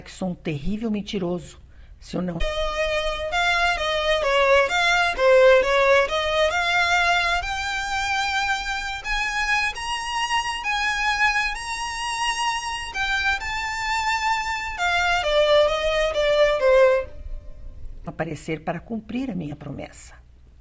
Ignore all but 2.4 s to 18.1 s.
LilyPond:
\new Staff \with { instrumentName = "violin" } { \time 4/4 \tempo 4 = 131 dis''2 f''4 dis''4 | cis''4 f''4 c''4 cis''4 | dis''4 f''2 g''4~ | g''2~ g''8 gis''4. |
ais''2 gis''2 | ais''2. g''4 | a''2. f''4 | d''4 dis''4 d''4 c''4 | }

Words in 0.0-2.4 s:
que sou um terrível mentiroso se eu não